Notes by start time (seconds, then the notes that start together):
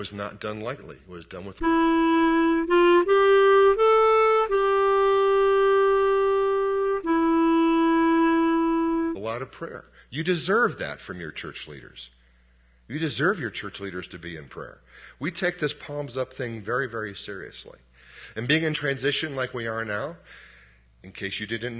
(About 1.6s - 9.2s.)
1.61 E4
2.67 F4
3.05 G4
3.76 A4
4.48 G4
7.03 E4